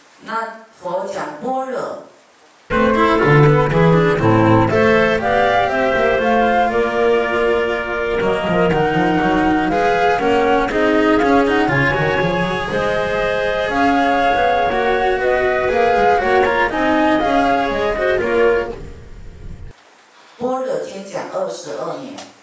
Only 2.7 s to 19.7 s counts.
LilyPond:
<<
  \new Staff \with { instrumentName = "flute" } { \time 4/4 \tempo 4 = 120 c''4 b'2 a'4 | e''4 f''4 e''4 f''4 | d''2. dis''4 | fis''2 f''4 fis''4 |
dis''4 f''8 fis''8 gis''2 | dis''2 f''2 | fis''4 dis''4 f''4 fis''8 ais''8 | gis''4 f''4 dis''4 cis''4 | }
  \new Staff \with { instrumentName = "clarinet" } { \time 4/4 b'8 a'4. gis'4 e'4 | c''4 d''4 c''2 | ais'1~ | ais'2 b'4 ais'4 |
gis'2 cis''2 | c''2 cis''2~ | cis''4 b'2 cis''4 | dis''4. cis''4 c''8 ais'4 | }
  \new Staff \with { instrumentName = "cello" } { \time 4/4 c'8 e'8 f'8 b8 e'8 d'8 c'4 | a'4 g'2 f'4~ | f'2. ais4 | dis'2 gis'4 cis'4 |
dis'4 cis'8 dis'8 f'8 fis'8 gis'4~ | gis'1 | fis'2 gis'4 fis'8 f'8 | dis'4 gis'4. fis'8 f'4 | }
  \new Staff \with { instrumentName = "double bass" } { \time 4/4 a4 d4 e4 a,4 | a4 b4 c'8 ais8 a4 | ais2. fis8 f8 | dis8 f8 fis4 gis4 ais4 |
c'4 cis'4 cis8 dis8 f8 fis8 | gis2 cis'4~ cis'16 b8. | ais4 b4 ais8 gis8 ais4 | c'4 cis'4 gis4 ais4 | }
>>